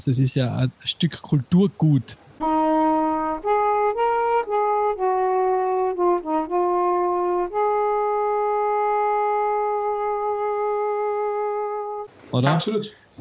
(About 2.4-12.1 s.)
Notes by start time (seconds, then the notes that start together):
2.40 D#4
3.43 G#4
3.94 A#4
4.46 G#4
4.95 F#4
5.94 F4
6.22 D#4
6.47 F4
7.49 G#4